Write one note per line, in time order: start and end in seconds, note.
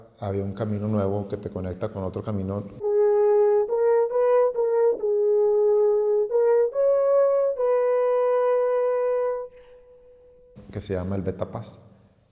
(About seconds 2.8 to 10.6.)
2.80 3.67 G#4
3.68 4.10 A#4
4.10 4.53 B4
4.54 4.98 A#4
4.99 6.29 G#4
6.30 6.72 A#4
6.72 7.56 C#5
7.56 9.52 B4